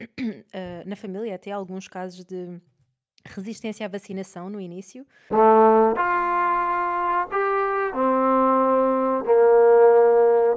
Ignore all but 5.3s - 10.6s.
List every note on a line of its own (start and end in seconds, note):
5.31 5.96 A3
5.96 7.28 F4
7.31 7.93 G4
7.93 9.24 C4
9.24 10.56 A#3